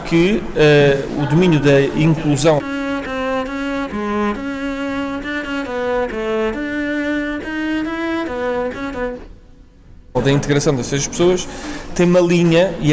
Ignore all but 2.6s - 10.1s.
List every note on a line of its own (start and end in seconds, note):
2.60 3.03 C#4
3.05 3.46 C4
3.46 3.90 C#4
3.91 4.35 G#3
4.35 5.22 C#4
5.23 5.44 D4
5.44 5.65 C#4
5.65 6.09 B3
6.11 6.53 A3
6.53 7.40 D4
7.43 7.85 D#4
7.85 8.26 E4
8.26 8.70 B3
8.74 8.93 C#4
8.93 9.15 B3